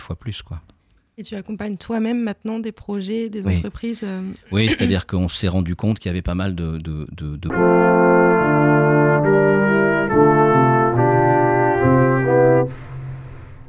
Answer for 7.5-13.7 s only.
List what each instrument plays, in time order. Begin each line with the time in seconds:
7.50 tuba F3, trombone A3, horn C4, trumpet F4
8.36 tuba D3, horn D4
9.23 tuba G3, trombone G3, trumpet A#4
9.65 horn E4
10.07 tuba D3, trombone A3, horn F4, trumpet A4
10.52 tuba C3
10.93 tuba B2, trombone D4, trumpet G4
11.78 tuba C3, trombone C4
12.24 trombone B3, horn E4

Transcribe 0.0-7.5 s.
fois plus. quoi. Et tu accompagnes toi-même maintenant des projets, des Oui. entreprises euh, Oui, c'est-à-dire qu'on s'est rendu compte qu'il y avait pas mal de, de- de- de